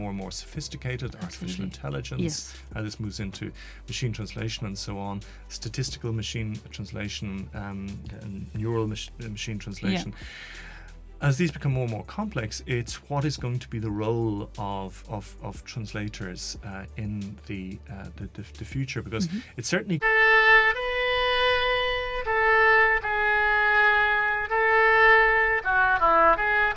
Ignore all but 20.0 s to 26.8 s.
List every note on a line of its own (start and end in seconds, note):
20.01 20.74 A4
20.74 22.24 B4
22.25 23.00 A4
23.02 24.49 G#4
24.49 25.61 A4
25.64 25.99 F#4
25.99 26.36 E4
26.36 26.74 G#4